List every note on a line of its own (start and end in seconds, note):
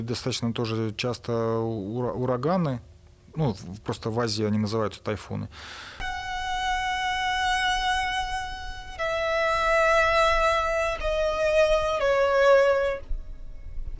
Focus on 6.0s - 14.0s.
6.00 8.97 F#5
8.97 10.97 E5
11.00 12.00 D#5
12.00 13.00 C#5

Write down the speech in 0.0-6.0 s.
достаточно тоже часто ураганы, ну, просто в Азии они называются тайфуны,